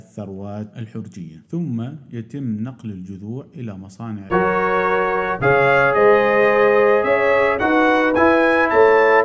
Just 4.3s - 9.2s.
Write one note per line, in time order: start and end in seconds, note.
4.30 5.39 F#3
4.30 5.41 F#4
4.30 5.40 A#4
4.30 5.40 C#5
5.40 5.94 C#3
5.40 7.59 G#4
5.40 5.96 C#5
5.40 5.93 F5
5.93 7.03 G#3
5.93 7.05 C5
5.93 7.03 D#5
7.03 7.58 C#4
7.03 7.60 C#5
7.03 7.58 E5
7.59 8.15 D#4
7.59 8.15 F#4
7.59 8.71 B4
7.59 8.14 F#5
8.14 8.71 E4
8.14 9.24 E4
8.14 8.69 G#5
8.69 9.24 A3
8.69 9.24 C#5
8.69 9.24 A5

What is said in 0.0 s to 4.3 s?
الثروات الحرجية. ثم يتم نقل الجذوع إلى مصانع